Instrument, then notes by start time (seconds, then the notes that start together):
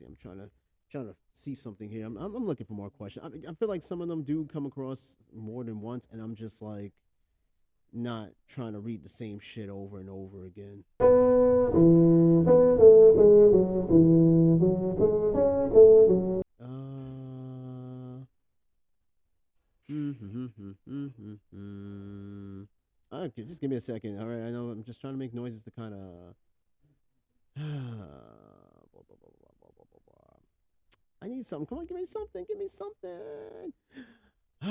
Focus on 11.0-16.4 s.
tuba
11.00 B3
11.73 E3
12.46 B3
12.78 A3
13.17 G#3
13.51 F#3
13.89 E3
14.59 F#3
14.99 G#3
15.33 C#4
15.73 A3
16.07 F#3